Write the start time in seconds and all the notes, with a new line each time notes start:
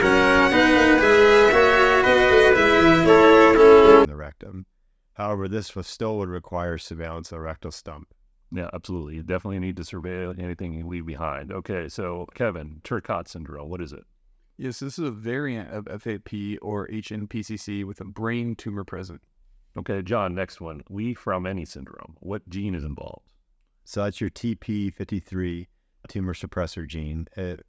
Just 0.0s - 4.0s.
0.00 F#3 C#4 A#4 F#5
0.51 B3 D#4 B4
0.76 A#3
0.98 G#3 G#4 E5
1.51 A#3 F#4 C#5
2.02 B3 B4 D#5
2.29 A3
2.53 G#3 E4 E5
2.78 E3
3.04 A3 A4 C#5
3.54 C#4 E4 A4
3.83 G#3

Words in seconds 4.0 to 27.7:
the rectum. However, this still would require surveillance of the rectal stump. Yeah, absolutely. You definitely need to surveil anything you leave behind. Okay, so Kevin, Turcotte syndrome, what is it? Yes, this is a variant of FAP or HNPCC with a brain tumor present. Okay, John, next one. Li-Fraumeni syndrome. What gene is involved? So that's your TP53 tumor suppressor gene. It